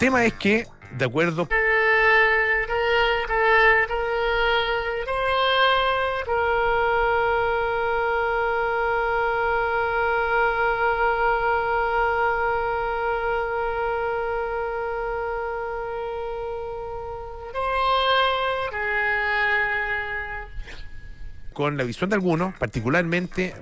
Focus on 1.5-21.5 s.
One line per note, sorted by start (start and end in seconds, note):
1.50 2.67 A4
2.67 3.27 A#4
3.28 3.87 A4
3.88 5.06 A#4
5.06 6.25 C5
6.26 17.53 A#4
17.53 18.71 C5
18.71 20.49 G#4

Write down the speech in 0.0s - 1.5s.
tema es que de acuerdo